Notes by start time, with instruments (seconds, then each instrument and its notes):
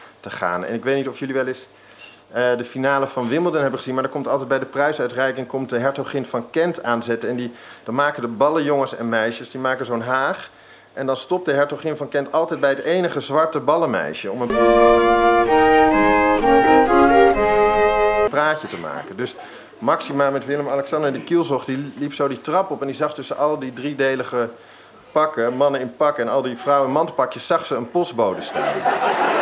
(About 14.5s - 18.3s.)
14.50 double bass A#3, saxophone F4, viola D5, flute D5
14.97 flute F5
15.46 saxophone D#4, double bass D#4, viola A#4, flute G5
15.91 double bass G#3, viola C5, flute G#5
16.40 double bass A#3, saxophone C#4, viola A#4, flute G5
16.62 double bass C4, saxophone D#4
16.86 double bass C#4, saxophone F4, viola G#4, flute F5
17.09 saxophone G4, viola A#4
17.34 double bass G#3, saxophone G#4, viola C5, flute D#5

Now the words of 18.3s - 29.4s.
praatje te maken. Dus Maxima met Willem-Alexander en de Kielzog, die liep zo die trap op en die zag tussen al die driedelige pakken, mannen in pakken en al die vrouwen in zag ze een postbode staan.